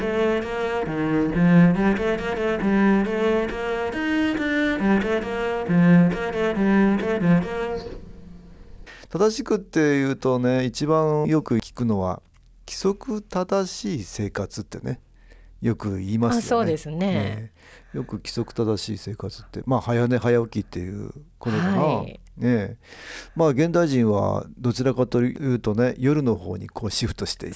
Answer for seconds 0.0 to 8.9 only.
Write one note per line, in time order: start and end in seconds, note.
0.00 0.42 A3
0.42 0.86 A#3
0.86 1.30 D#3
1.34 1.75 F3
1.75 1.97 G3
1.97 2.18 A3
2.18 2.37 A#3
2.37 2.59 A3
2.61 3.05 G3
3.05 3.49 A3
3.50 3.92 A#3
3.92 4.36 D#4
4.37 4.79 D4
4.79 5.01 G3
5.02 5.22 A3
5.22 5.66 A#3
5.68 6.11 F3
6.12 6.33 A#3
6.33 6.55 A3
6.55 6.99 G3
7.00 7.21 A3
7.21 7.42 F3
7.42 7.85 A#3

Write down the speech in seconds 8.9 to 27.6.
正しくっていうとね一番よく聞くのは規則正しい生活ってねよく言いますよね。そうですね、ね、よく規則正しい生活ってまあ早寝早起きっていうことかな。はい、ね。まあ現代人はどちらかというとね夜の方にこうシフトしていて。